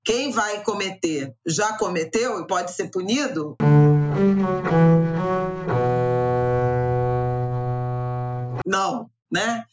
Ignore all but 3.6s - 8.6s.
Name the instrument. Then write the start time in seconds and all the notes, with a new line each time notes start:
double bass
3.60 D3
4.15 G3
4.40 F#3
4.69 E3
5.17 F#3
5.70 B2